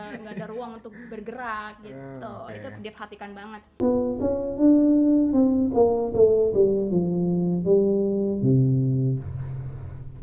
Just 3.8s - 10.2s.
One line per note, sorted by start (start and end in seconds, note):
3.80 4.18 B3
4.20 4.57 C#4
4.57 5.32 D4
5.32 5.71 C4
5.73 6.12 A#3
6.14 6.52 A3
6.53 6.90 G3
6.90 7.65 F3
7.65 8.42 G3
8.42 9.18 C3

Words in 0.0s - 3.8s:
nggak ada ruang untuk bergerak gitu Hmm, oke. itu dia perhatikan banget